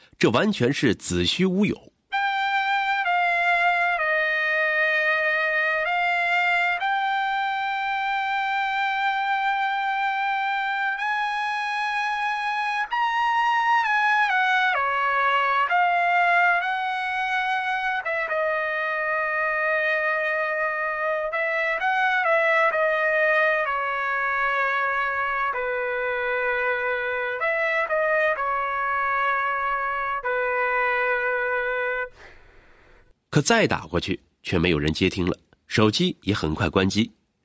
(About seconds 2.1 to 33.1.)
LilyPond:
\new Staff \with { instrumentName = "trumpet" } { \time 4/4 \tempo 4 = 64 g''4 f''4 dis''2 | f''4 g''2.~ | g''4. gis''2 ais''8~ | ais''8 gis''8 fis''8 cis''4 f''4 fis''8~ |
fis''4 e''16 dis''2~ dis''8.~ | dis''8 e''8 fis''8 e''8 dis''4 cis''4~ | cis''4 b'2 e''8 dis''8 | cis''2 b'2 | }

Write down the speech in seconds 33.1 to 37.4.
可再打过去，却没有人接听了，手机也很快关机。